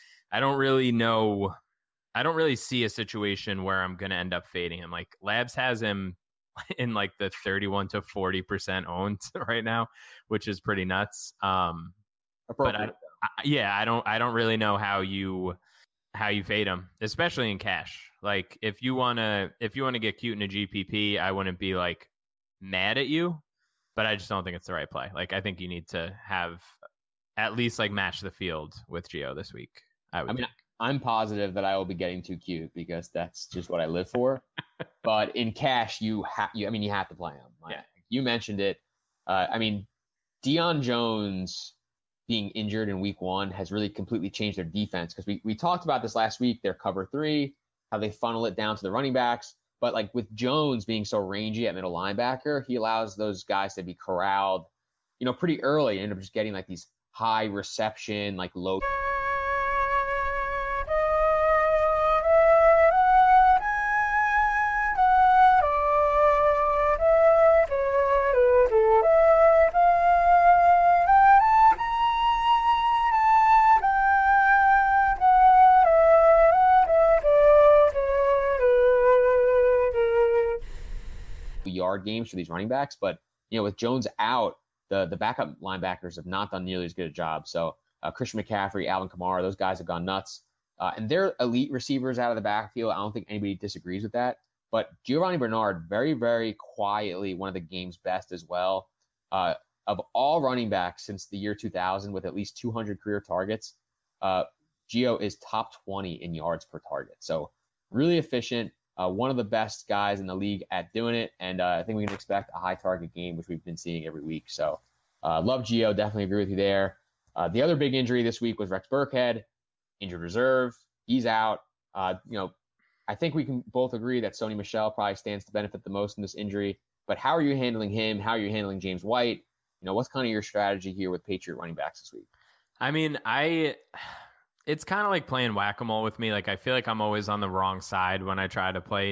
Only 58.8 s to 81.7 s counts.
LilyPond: \new Staff \with { instrumentName = "flute" } { \time 4/4 \tempo 4 = 88 cis''2. dis''4~ | dis''4 e''4 fis''4 gis''4~ | gis''4 fis''4 d''2 | e''4 cis''4 b'8 a'8 e''4 |
f''2 g''8 a''8 ais''4~ | ais''4 a''4 g''2 | fis''4 e''4 fis''8 e''8 d''4 | cis''4 b'2 ais'4 | }